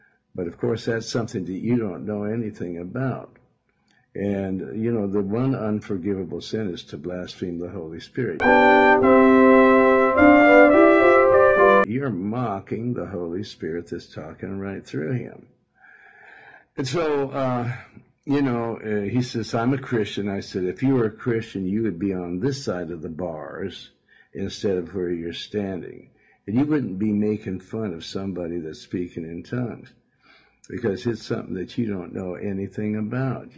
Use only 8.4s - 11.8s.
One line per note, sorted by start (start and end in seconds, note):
8.40 8.99 B3
8.40 9.01 D4
8.40 10.14 G4
8.40 8.97 G5
9.01 10.15 C4
9.01 10.44 C4
9.01 10.16 E5
10.14 10.73 D4
10.14 10.99 D5
10.14 10.70 F5
10.44 10.72 B3
10.70 11.01 E4
10.70 11.57 G4
10.70 11.27 E5
10.99 11.30 F4
10.99 11.57 C5
11.30 11.56 G4
11.30 11.84 D5
11.56 11.84 G3
11.56 11.84 F4
11.56 11.84 B4